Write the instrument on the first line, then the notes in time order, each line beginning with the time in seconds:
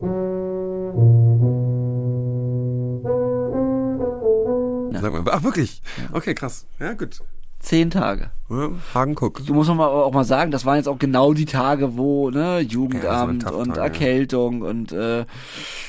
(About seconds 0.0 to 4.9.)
tuba
0.01 F#3
0.95 A#2
1.40 B2
3.04 B3
3.52 C4
4.00 B3
4.22 A3
4.45 B3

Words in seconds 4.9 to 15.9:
Nein, sag mal. Ach, wirklich? Okay, krass. Ja, gut. Zehn Tage. Ja, Hagen guck. So muss man mal auch mal sagen, das waren jetzt auch genau die Tage, wo ne Jugendamt tough und Tage, ja. Erkältung und äh,